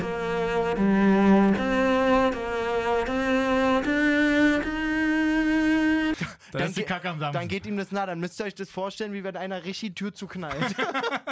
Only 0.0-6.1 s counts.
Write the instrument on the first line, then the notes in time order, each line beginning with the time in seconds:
cello
0.00 A#3
0.76 G3
1.58 C4
2.33 A#3
3.06 C4
3.85 D4
4.63 D#4